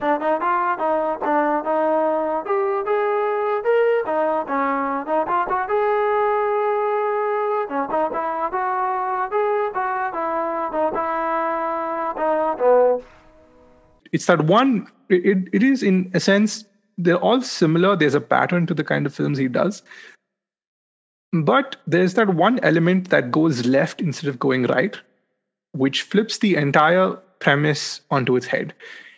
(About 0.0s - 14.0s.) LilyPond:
\new Staff \with { instrumentName = "trombone" } { \time 4/4 \tempo 4 = 148 d'8 dis'8 f'4 dis'4 d'4 | dis'2 g'4 gis'4~ | gis'4 ais'4 dis'4 cis'4~ | cis'8 dis'8 f'8 fis'8 gis'2~ |
gis'2. cis'8 dis'8 | e'4 fis'2 gis'4 | fis'4 e'4. dis'8 e'4~ | e'2 dis'4 b4 | }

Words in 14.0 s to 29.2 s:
It's that one. It, it is in a sense they're all similar. There's a pattern to the kind of films he does, but there's that one element that goes left instead of going right, which flips the entire premise onto its head.